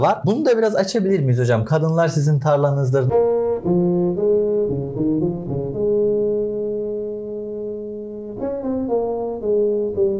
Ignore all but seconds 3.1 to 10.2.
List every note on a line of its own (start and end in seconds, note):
3.10 3.61 A#3
3.64 4.16 F3
4.16 4.68 G#3
4.68 4.94 C#3
4.95 5.20 D#3
5.20 5.46 F3
5.48 5.73 C#3
5.73 8.36 G#3
8.40 8.63 C#4
8.63 8.88 C4
8.88 9.41 A#3
9.41 9.93 G#3
9.95 10.20 G3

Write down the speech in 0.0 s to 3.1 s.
var. Bunu da biraz açabilir miyiz hocam? Kadınlar sizin tarlanızdır.